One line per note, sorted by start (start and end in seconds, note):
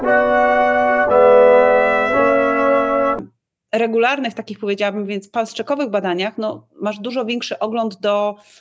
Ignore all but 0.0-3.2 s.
0.00 1.05 B3
0.00 1.08 F#4
0.00 2.11 D5
0.06 1.09 F#5
1.08 2.13 G#3
1.08 2.12 B3
1.08 3.19 E5
2.11 3.19 A#3
2.11 3.17 C#4
2.11 3.16 C#5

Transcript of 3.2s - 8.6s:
regularnych, takich powiedziałabym, więc palstrzekowych badaniach, no, masz dużo większy ogląd do,